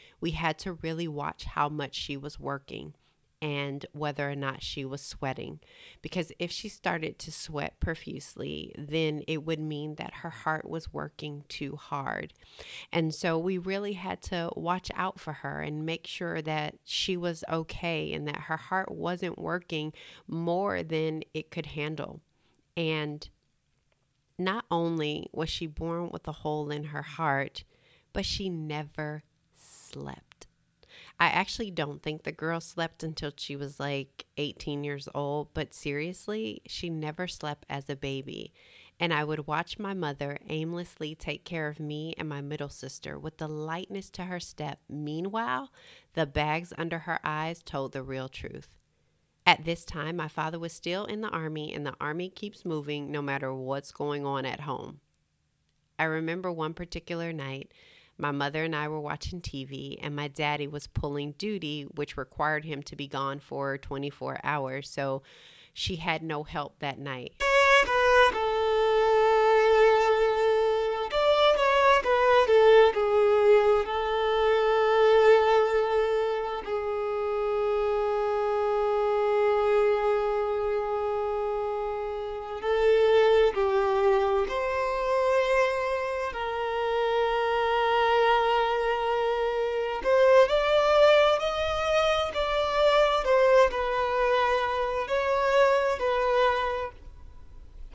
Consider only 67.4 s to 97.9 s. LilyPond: \new Staff \with { instrumentName = "violin" } { \time 4/4 \tempo 4 = 65 cis''8 b'8 a'2. | d''8 cis''8 b'8 a'8 gis'4 a'4~ | a'2 gis'2~ | gis'1~ |
gis'8 a'4 g'4 c''4.~ | c''8 ais'2.~ ais'8~ | ais'8 c''8 d''4 dis''4 d''4 | c''8 b'4. cis''4 b'4 | }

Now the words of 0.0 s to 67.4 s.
we had to really watch how much she was working and whether or not she was sweating. Because if she started to sweat profusely, then it would mean that her heart was working too hard. And so we really had to watch out for her and make sure that she was okay and that her heart wasn't working more than it could handle. And not only was she born with a hole in her heart, but she never slept. I actually don't think the girl slept until she was like 18 years old, but seriously, she never slept as a baby. And I would watch my mother aimlessly take care of me and my middle sister with the lightness to her step. Meanwhile, the bags under her eyes told the real truth. At this time, my father was still in the army, and the army keeps moving no matter what's going on at home. I remember one particular night my mother and I were watching TV, and my daddy was pulling duty, which required him to be gone for 24 hours. So she had no help that night.